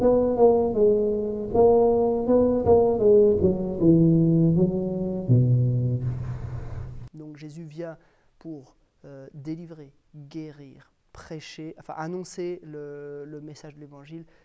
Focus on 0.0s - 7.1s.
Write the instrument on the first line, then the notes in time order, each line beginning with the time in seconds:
tuba
0.00 B3
0.36 A#3
0.74 G#3
1.54 A#3
2.26 B3
2.65 A#3
2.99 G#3
3.41 F#3
3.80 E3
4.55 F#3
5.28 B2